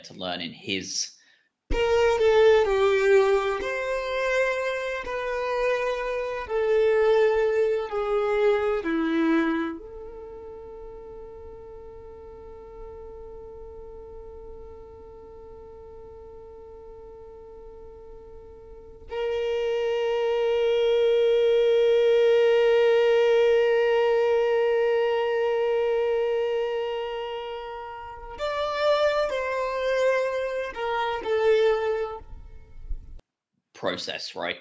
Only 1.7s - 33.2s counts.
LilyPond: \new Staff \with { instrumentName = "violin" } { \time 4/4 \tempo 4 = 63 ais'8 a'8 g'4 c''4. b'8~ | b'4 a'4. gis'4 e'8~ | e'8 a'2.~ a'8~ | a'1~ |
a'2~ a'16 ais'4.~ ais'16~ | ais'1~ | ais'1 | d''4 c''4. ais'8 a'4 | }